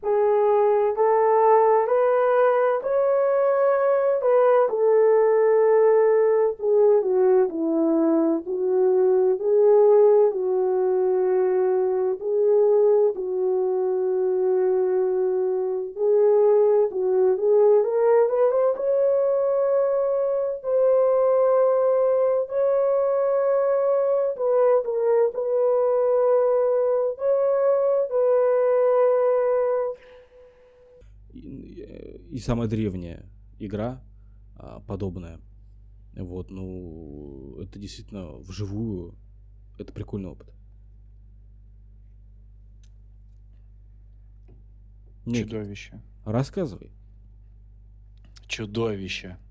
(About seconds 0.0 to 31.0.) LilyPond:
\new Staff \with { instrumentName = "horn" } { \time 4/4 \tempo 4 = 64 gis'4 a'4 b'4 cis''4~ | cis''8 b'8 a'2 gis'8 fis'8 | e'4 fis'4 gis'4 fis'4~ | fis'4 gis'4 fis'2~ |
fis'4 gis'4 fis'8 gis'8 ais'8 b'16 c''16 | cis''2 c''2 | cis''2 b'8 ais'8 b'4~ | b'4 cis''4 b'2 | }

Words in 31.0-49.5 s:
и, и самая древняя игра а, подобная. Вот, ну, это действительно вживую, это прикольный опыт. Никит, Чудовище. рассказывай. Чудовище.